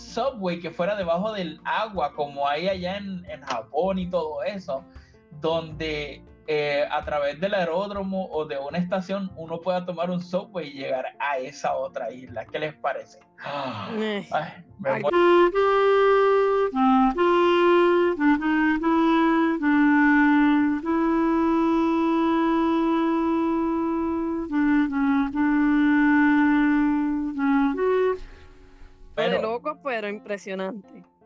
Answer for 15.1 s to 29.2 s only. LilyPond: \new Staff \with { instrumentName = "clarinet" } { \time 4/4 \tempo 4 = 147 f'4 g'2. | c'4 f'2~ f'8 d'8 | dis'4 e'2 d'4~ | d'2 e'2~ |
e'1~ | e'2. d'4 | cis'4 d'2.~ | d'2 cis'4 fis'4 | }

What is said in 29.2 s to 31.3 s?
de loco, pero impresionante.